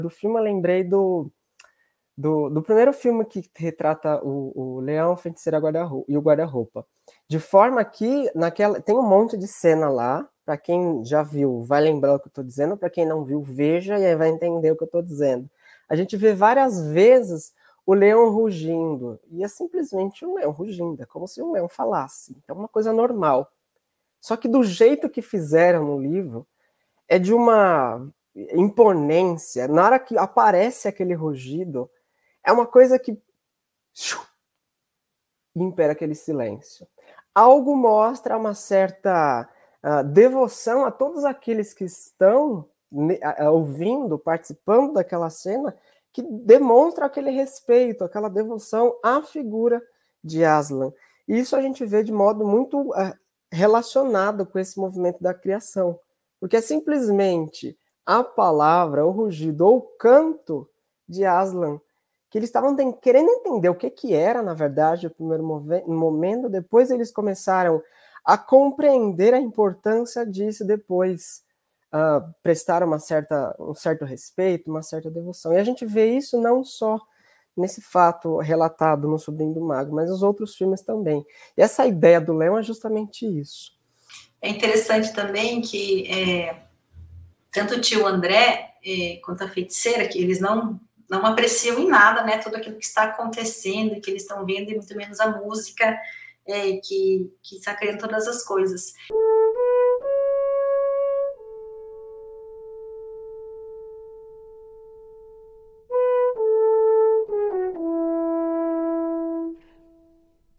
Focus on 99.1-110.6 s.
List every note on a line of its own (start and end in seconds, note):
99.10 99.54 A4
99.54 100.00 B4
100.01 101.36 C#5
101.36 105.90 A4
105.90 106.35 B4
106.36 107.27 A4
107.28 107.51 G#4
107.51 107.74 F#4
107.74 109.56 E4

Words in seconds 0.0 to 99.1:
do filme, eu lembrei do, do, do primeiro filme que retrata o, o leão, feiticeira e o guarda-roupa. De forma que naquela tem um monte de cena lá para quem já viu, vai lembrar o que eu estou dizendo. Para quem não viu, veja e aí vai entender o que eu estou dizendo. A gente vê várias vezes o leão rugindo. E é simplesmente um leão rugindo. É como se um leão falasse. É uma coisa normal. Só que do jeito que fizeram no livro, é de uma imponência. Na hora que aparece aquele rugido, é uma coisa que impera aquele silêncio. Algo mostra uma certa devoção a todos aqueles que estão ouvindo, participando daquela cena, que demonstra aquele respeito, aquela devoção à figura de Aslan. E isso a gente vê de modo muito uh, relacionado com esse movimento da criação, porque é simplesmente a palavra, o rugido ou o canto de Aslan que eles estavam querendo entender o que, que era, na verdade, o primeiro momento, depois eles começaram a compreender a importância disso depois, uh, prestaram uma certa, um certo respeito, uma certa devoção. E a gente vê isso não só nesse fato relatado no Sobrinho do Mago, mas nos outros filmes também. E essa ideia do Leão é justamente isso. É interessante também que é, tanto o tio André é, quanto a feiticeira, que eles não não apreciam em nada, né, tudo aquilo que está acontecendo, que eles estão vendo, e muito menos a música, é, que, que criando todas as coisas.